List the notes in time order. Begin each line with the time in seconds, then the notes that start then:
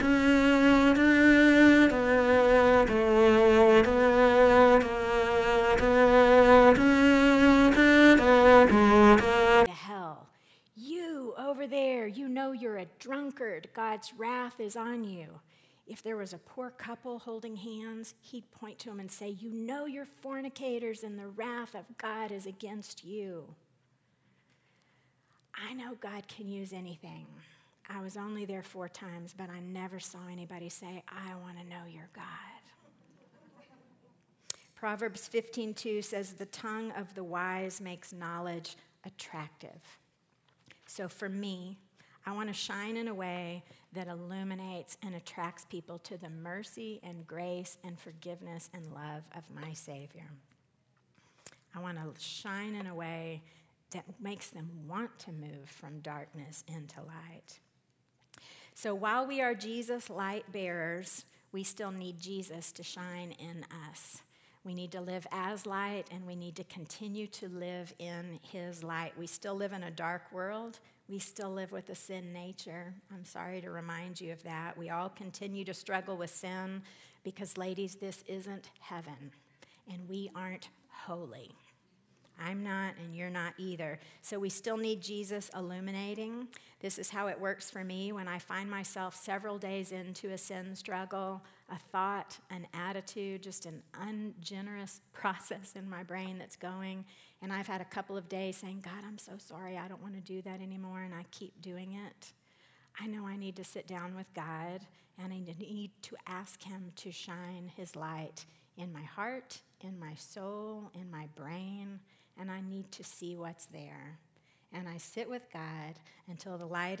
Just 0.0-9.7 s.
0.00 C#4
0.95 D4
1.90 B3
2.88 A3
3.84 B3
4.81 A#3
5.78 B3
6.76 C#4
7.75 D4
8.18 B3
8.70 G#3
9.19 A#3